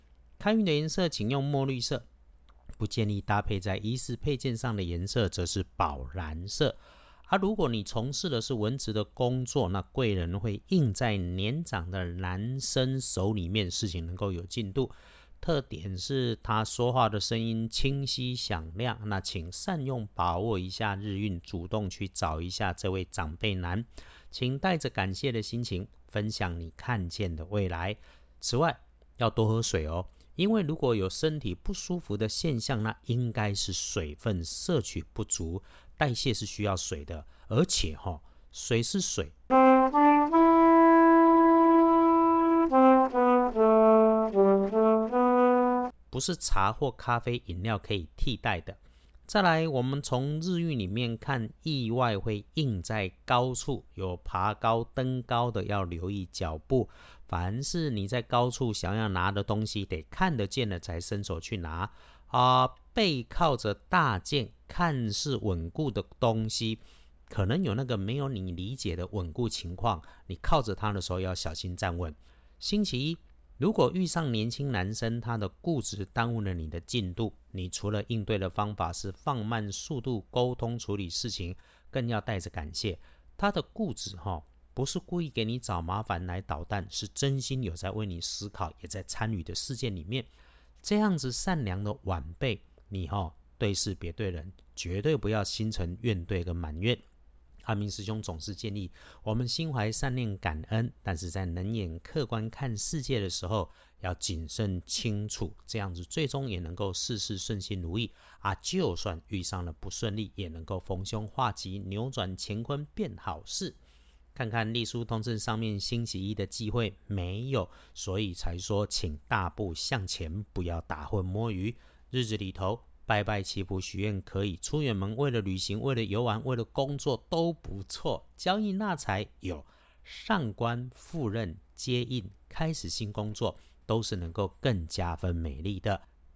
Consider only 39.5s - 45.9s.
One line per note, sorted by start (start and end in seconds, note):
39.50 39.90 C4
39.91 40.29 D4
40.29 42.68 E4
42.68 43.08 C4
43.11 43.51 B3
43.52 44.29 A3
44.29 44.69 G3
44.69 45.09 A3
45.09 45.89 B3